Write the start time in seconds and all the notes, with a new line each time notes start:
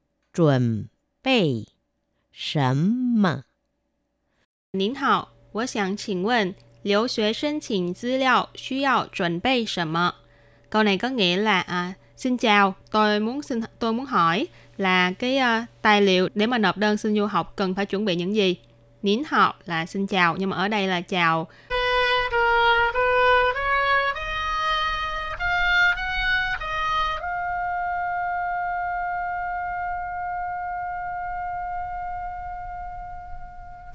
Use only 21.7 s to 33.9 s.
21.70 B4
22.31 A#4
22.94 B4
23.54 C#5
24.14 D#5
25.39 F5
25.96 F#5
26.60 D#5
27.20 F5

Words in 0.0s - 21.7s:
准备什么？您好，我想请问留学申请资料需要准备什么？Câu này có nghĩa là à, Xin chào, tôi muốn xin tôi muốn hỏi là cái uh, tài liệu để mà nộp đơn xin du học cần phải chuẩn bị những gì? Nín họ là xin chào nhưng mà ở đây là chào